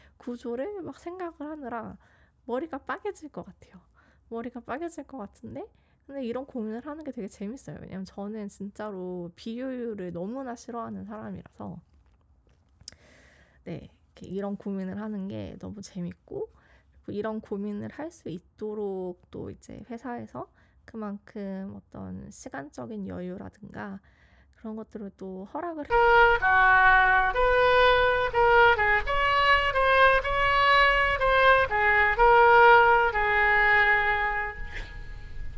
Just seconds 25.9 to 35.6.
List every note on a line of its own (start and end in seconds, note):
25.90 26.38 A#4
26.41 27.34 F#4
27.34 28.30 B4
28.33 28.76 A#4
28.76 29.00 G#4
29.06 29.73 C#5
29.73 30.21 C5
30.23 31.19 C#5
31.19 31.67 C5
31.69 32.17 G#4
32.17 33.13 A#4
33.13 34.57 G#4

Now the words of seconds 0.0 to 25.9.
구조를 막 생각을 하느라 머리가 빠개질 것 같아요. 머리가 빠개질 것 같은데 근데 이런 고민을 하는 게 되게 재밌어요. 왜냐면 저는 진짜로 비효율을 너무나 싫어하는 사람이라서 네 이런 고민을 하는 게 너무 재밌고 이런 고민을 할수 있도록 또 이제 회사에서 그만큼 어떤 시간적인 여유라든가 그런 것들을 또 허락을